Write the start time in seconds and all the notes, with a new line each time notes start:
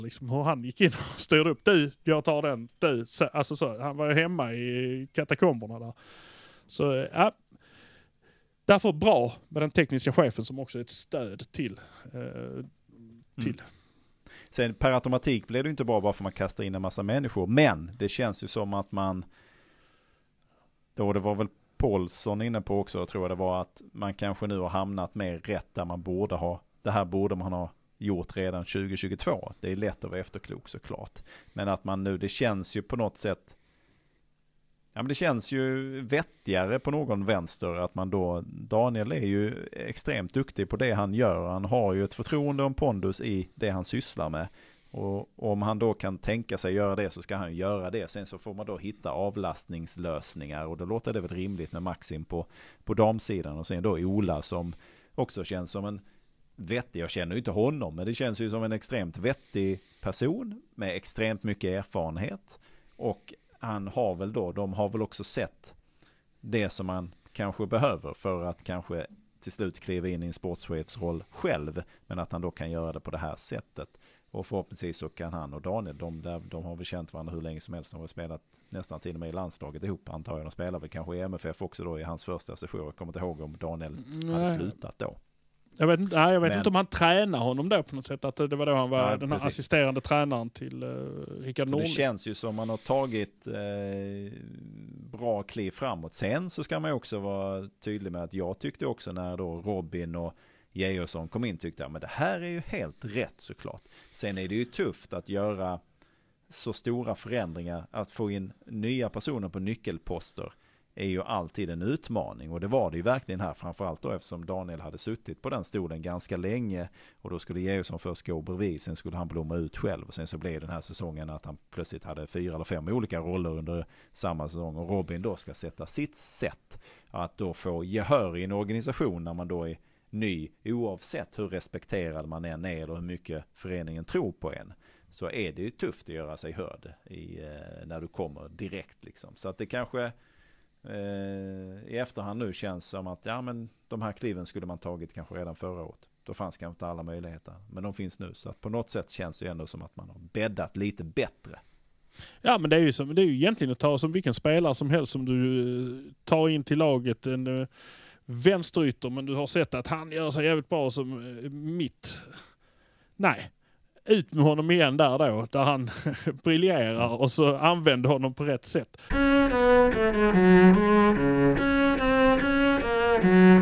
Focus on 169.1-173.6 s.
169.12 C#4
169.50 B3
169.94 A3
170.14 G#3
170.33 F#3
170.74 G#3
171.15 C#3
171.58 C#4
171.98 C4
172.40 C#4
172.80 A#3
173.22 F#3